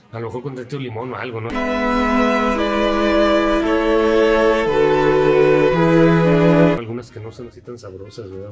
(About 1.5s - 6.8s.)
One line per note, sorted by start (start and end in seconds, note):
1.50 3.61 G#3
1.50 2.55 B3
1.50 3.61 B4
1.50 2.57 E5
2.55 4.66 E4
2.55 3.63 D5
3.61 4.66 A3
3.61 5.72 A4
3.61 4.66 C#5
4.66 5.71 D3
4.66 5.76 F#4
4.66 6.77 B4
5.71 6.77 E3
5.71 6.24 E4
5.71 6.77 G#4
6.24 6.77 D4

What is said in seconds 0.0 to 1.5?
a lo mejor con tanto limón o algo, ¿no?